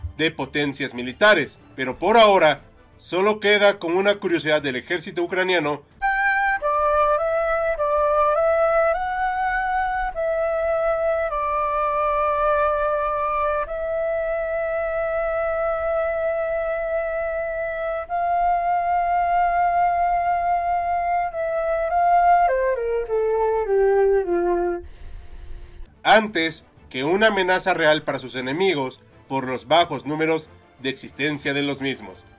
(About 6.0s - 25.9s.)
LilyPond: \new Staff \with { instrumentName = "flute" } { \time 4/4 \tempo 4 = 102 g''4 d''4 e''4 d''4 | e''4 fis''2 e''4~ | e''4 d''2.~ | d''4 e''2.~ |
e''1~ | e''8 f''2.~ f''8~ | f''2 e''4 f''4 | c''8 ais'8 a'4 g'4 f'4 | }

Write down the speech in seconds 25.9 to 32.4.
antes que una amenaza real para sus enemigos por los bajos números de existencia de los mismos.